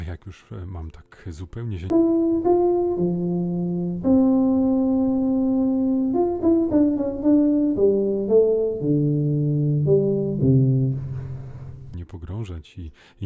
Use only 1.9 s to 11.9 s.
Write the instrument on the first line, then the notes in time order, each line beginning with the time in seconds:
tuba
1.90 E4
2.44 F4
2.96 F3
4.04 C4
6.14 F4
6.42 E4
6.71 D4
6.96 C#4
7.22 D4
7.76 G3
8.28 A3
8.80 D3
9.85 G3
10.41 C3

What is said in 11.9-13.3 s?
nie pogrążać i, i